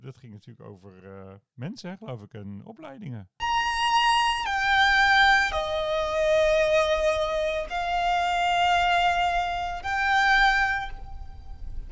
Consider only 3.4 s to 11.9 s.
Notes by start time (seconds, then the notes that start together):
3.40 A#5
4.46 G5
5.52 D#5
7.69 F5
9.82 G5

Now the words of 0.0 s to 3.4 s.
Dat ging natuurlijk over eh, mensen, geloof ik, en opleidingen.